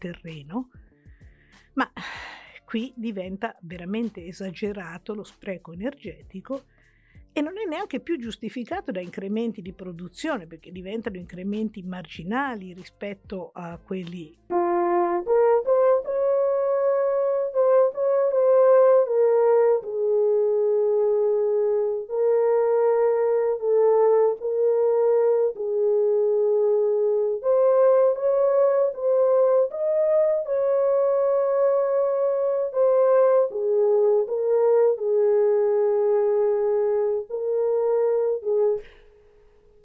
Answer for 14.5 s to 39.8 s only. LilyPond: \new Staff \with { instrumentName = "horn" } { \time 4/4 \tempo 4 = 79 f'4 ais'8 c''8 cis''2 | c''8 cis''8 c''4 ais'4 gis'4~ | gis'2 ais'2 | a'4 ais'4. gis'4.~ |
gis'4 c''4 cis''4 c''4 | dis''4 cis''2. | c''4 gis'4 ais'4 gis'4~ | gis'2 ais'4. gis'8 | }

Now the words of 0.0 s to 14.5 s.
terreno, ma qui diventa veramente esagerato lo spreco energetico e non è neanche più giustificato da incrementi di produzione perché diventano incrementi marginali rispetto a quelli